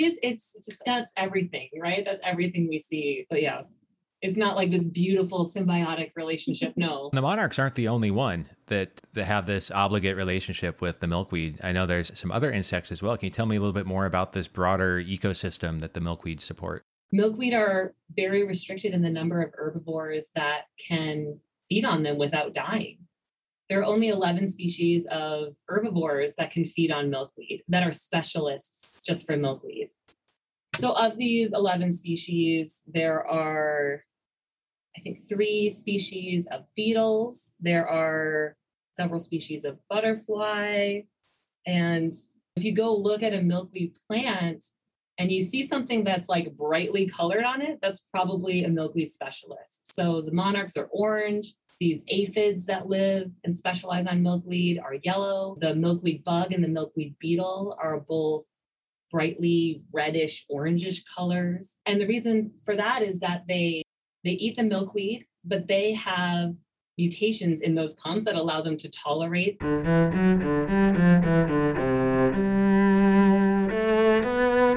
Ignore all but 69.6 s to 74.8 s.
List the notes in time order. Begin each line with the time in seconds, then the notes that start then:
69.61 D3
69.84 E3
70.14 F#3
70.42 D3
70.67 G3
70.95 F3
71.24 E3
71.48 D3
71.78 C3
72.33 G3
73.69 A3
74.23 B3